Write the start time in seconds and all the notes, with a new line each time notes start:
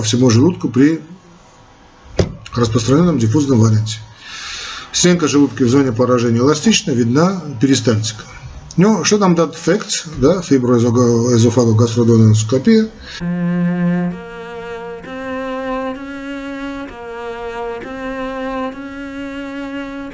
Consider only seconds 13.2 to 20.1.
13.20 F3
14.11 A#3
15.05 C4
15.95 C#4
16.89 A#3
17.84 C4
18.72 C#4